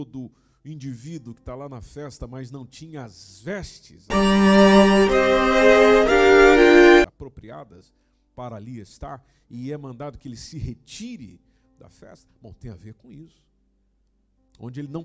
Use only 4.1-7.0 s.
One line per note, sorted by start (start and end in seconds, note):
4.10 5.07 G3
4.10 5.58 G4
4.10 5.09 D5
4.10 5.08 A#5
5.07 6.06 C4
5.07 6.03 C5
5.07 6.08 D#5
5.58 6.07 G#4
6.03 7.04 D4
6.03 6.56 G4
6.03 7.02 A#4
6.03 6.57 F5
6.56 7.04 F4
6.56 7.04 G5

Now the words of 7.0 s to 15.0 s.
apropriadas para ali estar, e é mandado que ele se retire da festa? Bom, tem a ver com isso. Onde ele não